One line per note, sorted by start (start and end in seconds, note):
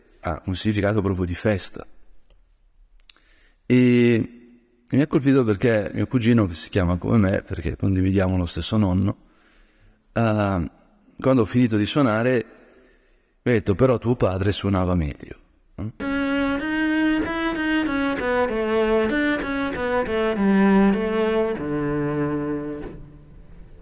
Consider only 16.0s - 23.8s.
16.00 16.59 C#4
16.59 17.21 D#4
17.25 17.55 E4
17.55 17.86 D#4
17.86 18.17 C#4
18.19 18.49 B3
18.49 19.09 A3
19.09 19.40 D4
19.42 19.73 C#4
19.75 20.06 B3
20.06 20.36 A3
20.36 20.93 G3
20.93 21.55 A3
21.58 22.81 D3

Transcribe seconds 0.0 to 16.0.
ha un significato proprio di festa. E mi ha colpito perché mio cugino, che si chiama come me, perché condividiamo lo stesso nonno, uh, quando ho finito di suonare mi ha detto però tuo padre suonava meglio.